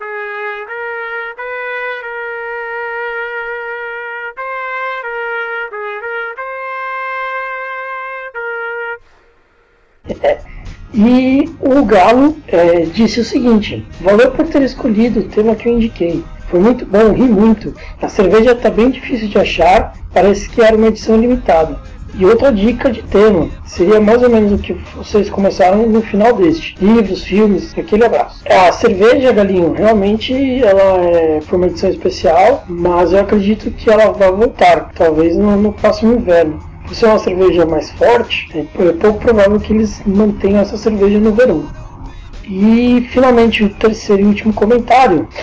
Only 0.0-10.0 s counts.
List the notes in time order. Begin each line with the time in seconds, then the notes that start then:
0.00 G#4
0.68 A#4
1.37 B4
2.02 A#4
4.37 C5
5.02 A#4
5.71 G#4
6.01 A#4
6.37 C5
8.34 A#4